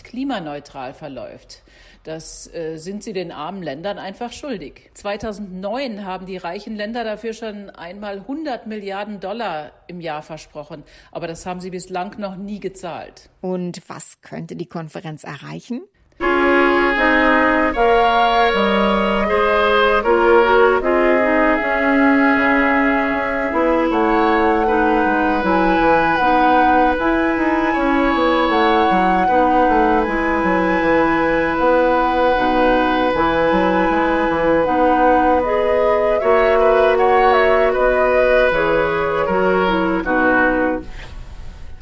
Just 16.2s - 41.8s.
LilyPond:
<<
  \new Staff \with { instrumentName = "flute" } { \time 4/4 \tempo 4 = 78 cis''4 dis''4 f''4 dis''4~ | dis''4 cis''4 dis''4 e''4~ | e''2 fis''2 | gis''4 fis''4 gis''2 |
fis''2 gis''2 | fis''2 gis''2 | fis''4 dis''4 e''4 fis''8 e''8 | dis''4 cis''2 b'4 | }
  \new Staff \with { instrumentName = "oboe" } { \time 4/4 gis'2 cis''2 | c''4 ais'4 gis'2~ | gis'2 cis''4 b'4~ | b'2. cis''4~ |
cis''4 b'2.~ | b'1~ | b'2 cis''8 b'8 cis''4 | b'2 ais'4 fis'4 | }
  \new Staff \with { instrumentName = "clarinet" } { \time 4/4 f'4 dis'4 ais'2 | gis'4 f'8 fis'8 f'8 dis'8 cis'4~ | cis'4. e'4. dis'4 | e'4 dis'4 e'2~ |
e'4 dis'4 e'2~ | e'4 dis'4 e'2 | dis'4 gis'4 fis'2~ | fis'4 gis'4 fis'8 e'8 dis'4 | }
  \new Staff \with { instrumentName = "bassoon" } { \time 4/4 cis'4 c'4 ais4 g4 | gis4 ais4 c'4 cis'4 | cis4 cis'8 b8 a4. gis8 | fis8 e8 b4 e'8 dis'8 cis'8 b8 |
a8 fis8 b8 a8 gis8 fis8 e4 | b4 b,4 e8 fis8 gis8 e8 | b2 ais2 | b4 e4 fis4 b,4 | }
>>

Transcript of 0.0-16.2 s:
klimaneutral verläuft. Das äh, sind sie den armen Ländern einfach schuldig. 2009 haben die reichen Länder dafür schon einmal 100 Milliarden Dollar im Jahr versprochen, aber das haben sie bislang noch nie gezahlt. Und was könnte die Konferenz erreichen?